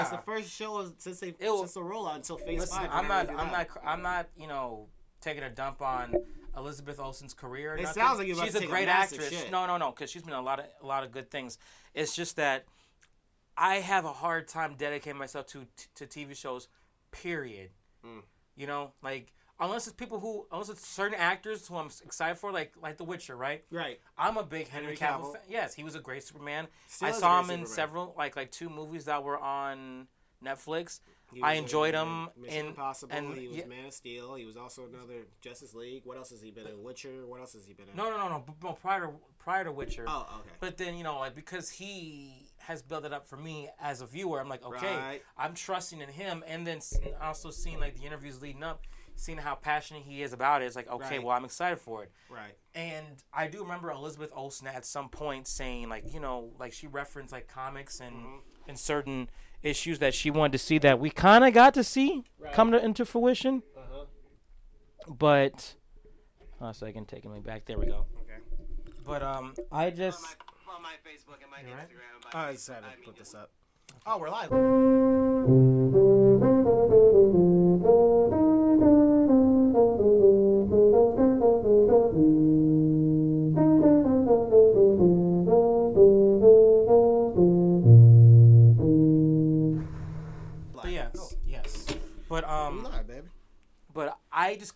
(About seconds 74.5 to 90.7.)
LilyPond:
\new Staff \with { instrumentName = "tuba" } { \time 4/4 \tempo 4 = 126 c'2 c4 g4 | c'8 ais8 a8 g8 f4 ais4 | dis'4 d'4 c'4 ais8 gis8 | g4 gis8 ais8 c'8 ais8 gis8 ais8 |
dis2. dis'8 d'8 | c'8 ais8 a8 g8 f4 ais4 | g4 a4 ais4 f4 | ais,2 dis2 | }